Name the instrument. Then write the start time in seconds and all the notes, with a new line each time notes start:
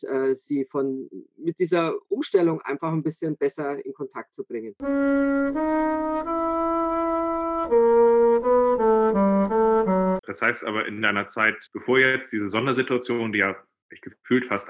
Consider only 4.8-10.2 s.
bassoon
4.80 C#4
5.53 D#4
6.24 E4
7.68 A#3
8.41 B3
8.77 A3
9.12 G3
9.48 A3
9.85 F#3